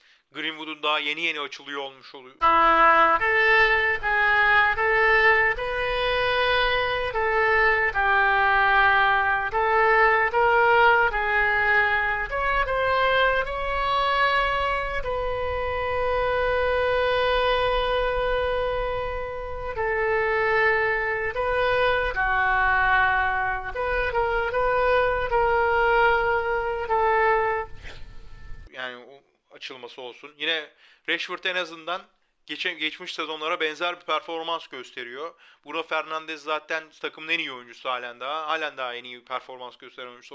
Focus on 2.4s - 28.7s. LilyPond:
\new Staff \with { instrumentName = "oboe" } { \time 4/4 \tempo 4 = 76 e'4 a'4 gis'4 a'4 | b'2 a'4 g'4~ | g'4 a'4 ais'4 gis'4~ | gis'8 cis''8 c''4 cis''2 |
b'1~ | b'2 a'2 | b'4 fis'2 b'8 ais'8 | b'4 ais'2 a'4 | }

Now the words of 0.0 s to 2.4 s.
Greenwood'un daha yeni yeni açılıyor olmuş oluyor.